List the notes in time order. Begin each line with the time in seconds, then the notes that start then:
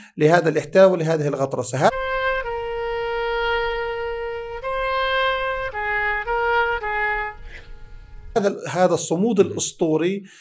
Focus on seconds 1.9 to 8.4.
1.90 C5
2.43 A#4
4.62 C5
5.73 G#4
6.26 A#4
6.81 G#4